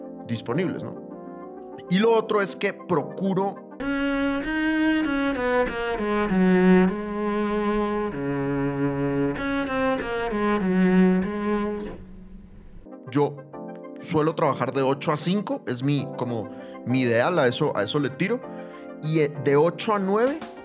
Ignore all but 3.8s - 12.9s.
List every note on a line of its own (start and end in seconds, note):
3.80 4.42 C#4
4.44 5.05 D#4
5.05 5.35 C#4
5.35 5.66 B3
5.68 5.98 A#3
5.98 6.29 G#3
6.29 6.88 F#3
6.88 8.12 G#3
8.12 9.36 C#3
9.37 9.67 C#4
9.67 9.98 C4
10.01 10.31 A#3
10.31 10.60 G#3
10.60 11.22 F#3
11.23 11.85 G#3